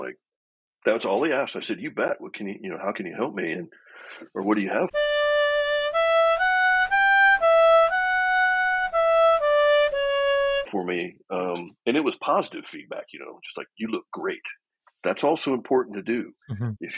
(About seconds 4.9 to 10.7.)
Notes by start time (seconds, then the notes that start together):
4.93 D5
5.92 E5
6.38 F#5
6.89 G5
7.40 E5
7.90 F#5
8.92 E5
9.40 D5
9.91 C#5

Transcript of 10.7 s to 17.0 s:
for me? Um, and it was positive feedback, you know, just like you look great. That's also important to do. Mm-hmm. If